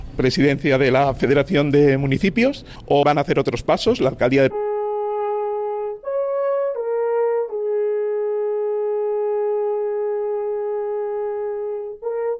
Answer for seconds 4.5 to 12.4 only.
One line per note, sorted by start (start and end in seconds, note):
4.50 5.99 G#4
6.03 6.75 C#5
6.75 7.49 A#4
7.49 11.99 G#4
12.02 12.39 A#4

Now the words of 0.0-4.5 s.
presidencia de la Federación de Municipios o van a hacer otros pasos, la alcaldía de